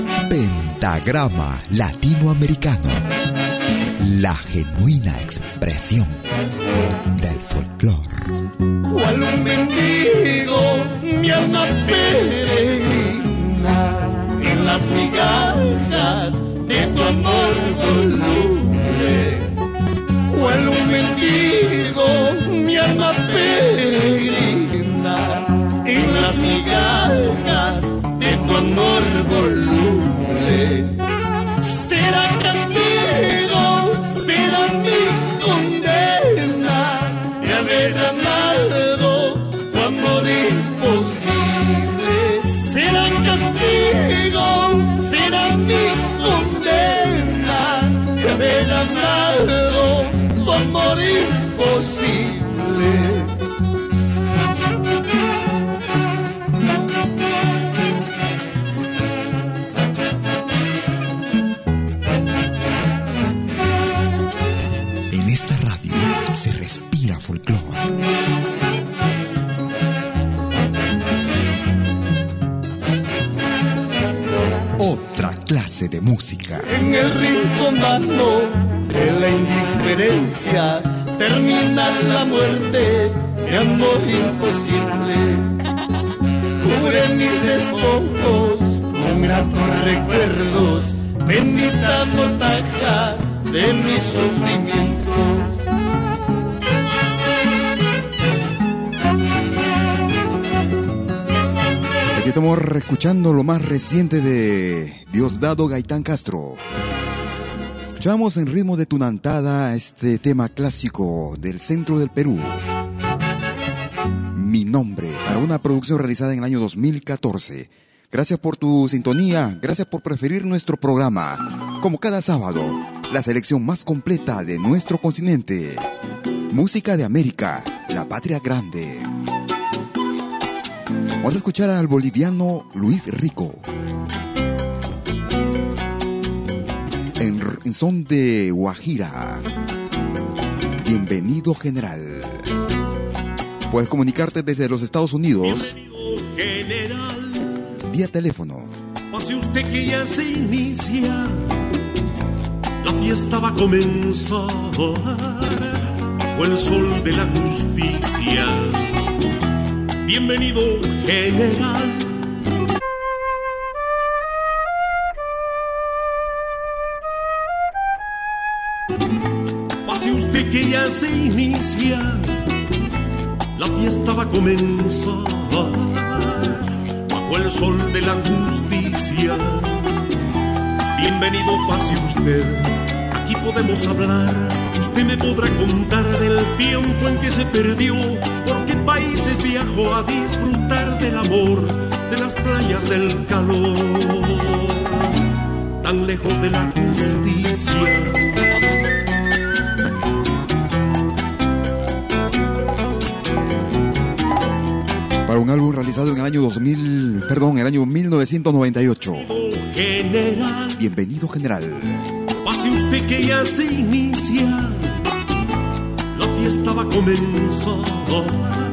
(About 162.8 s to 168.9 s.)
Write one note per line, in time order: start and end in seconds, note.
162.80 163.74 C5
163.74 164.20 D5
164.21 164.65 D#5
164.65 165.12 F5
165.16 167.01 D5
167.01 167.47 D#5
167.47 167.70 F5
167.73 167.97 G5
167.97 168.88 G#5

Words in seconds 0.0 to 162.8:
Pentagrama Latinoamericano, la genuina expresión del folclore. cual un mendigo, mi alma peregrina en las migajas de tu amor voluble. Cual un mendigo, mi alma peregrina en las migajas de tu amor voluble. Será castigo, será mi condena de haber amado tu amor imposible. Será castigo, será mi condena de haber amado tu amor imposible. Música. En el rincón de la indiferencia termina la muerte de amor imposible. Cubre mis despojos con gratos recuerdos, bendita mortaja de mis sufrimientos. Aquí estamos escuchando lo más reciente de Diosdado Gaitán Castro. Escuchamos en ritmo de tunantada este tema clásico del centro del Perú. Mi nombre, para una producción realizada en el año 2014. Gracias por tu sintonía, gracias por preferir nuestro programa. Como cada sábado, la selección más completa de nuestro continente. Música de América, la patria grande. Vamos a escuchar al boliviano Luis Rico. en son de Guajira. Bienvenido general. Puedes comunicarte desde los Estados Unidos. general. Vía teléfono. Pase usted que ya se inicia. La fiesta va a comenzar bajo el sol de la justicia. Bienvenido general.